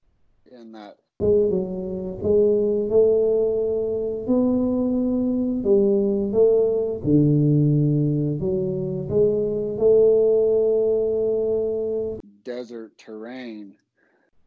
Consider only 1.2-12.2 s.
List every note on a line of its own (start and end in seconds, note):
1.20 1.49 G#3
1.49 2.18 F#3
2.23 2.89 G#3
2.89 4.27 A3
4.27 5.64 B3
5.64 6.32 G3
6.32 7.01 A3
7.04 8.39 D3
8.39 9.08 F#3
9.09 9.77 G#3
9.77 12.19 A3